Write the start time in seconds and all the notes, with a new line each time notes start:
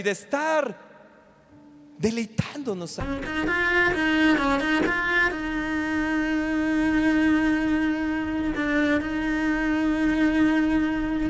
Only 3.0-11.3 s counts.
3.00 C#4
3.25 D#4
3.47 F4
3.94 D#4
4.37 C#4
4.59 D#4
4.85 F4
5.30 D#4
8.55 D4
9.01 D#4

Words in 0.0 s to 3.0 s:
y de estar deleitándonos